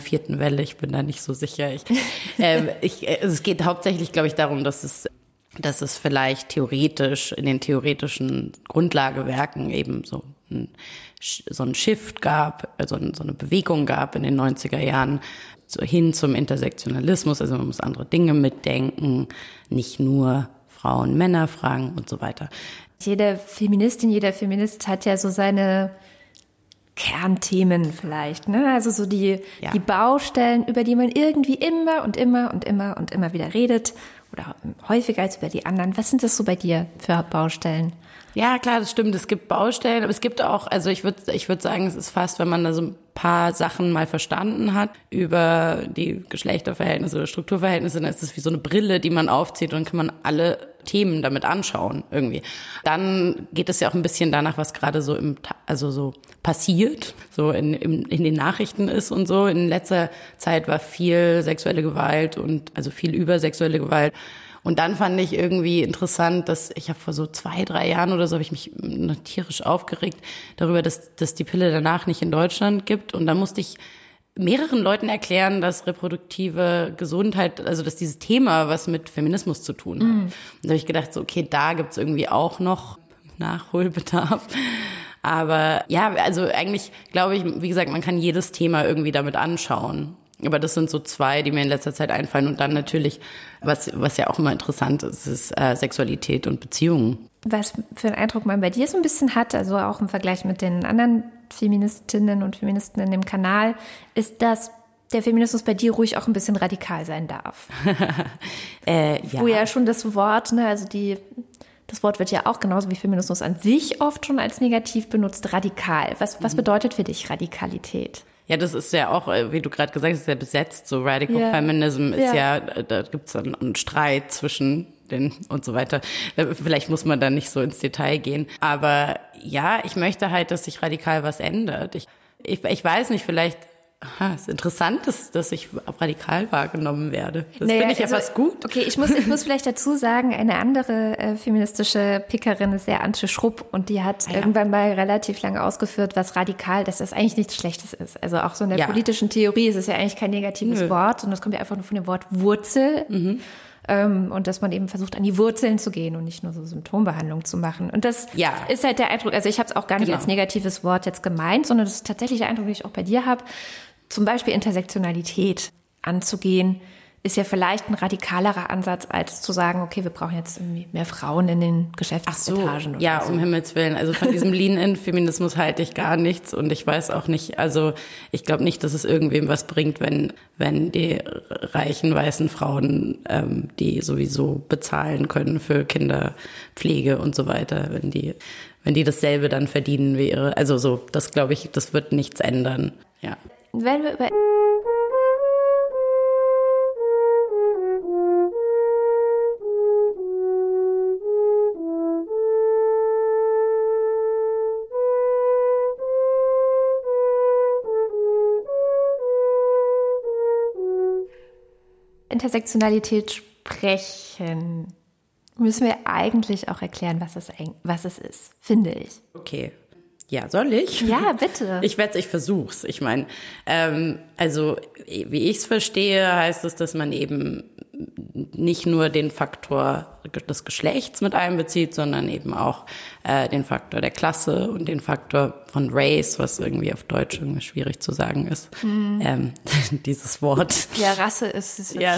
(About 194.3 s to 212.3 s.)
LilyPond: \new Staff \with { instrumentName = "horn" } { \time 4/4 \tempo 4 = 113 gis'4 ais'8 c''8 cis''4 c''4~ | c''4 ais'4 gis'8 fis'8 f'4 | ais'2 gis'4 fis'4~ | fis'4 gis'4 e'4 a'4~ |
a'1 | b'2 c''2 | b'4. a'8 gis'4 cis''4 | b'2 ais'4 fis'4 | }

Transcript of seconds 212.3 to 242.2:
Intersektionalität sprechen, müssen wir eigentlich auch erklären, was es, was es ist, finde ich. Okay. Ja, soll ich? Ja, bitte. Ich werde ich versuch's. Ich meine, ähm, also wie ich es verstehe, heißt es, dass man eben nicht nur den Faktor des Geschlechts mit einbezieht, sondern eben auch äh, den Faktor der Klasse und den Faktor von Race, was irgendwie auf Deutsch irgendwie schwierig zu sagen ist. Mhm. Ähm, dieses Wort. Ja, Rasse ist, ist ja,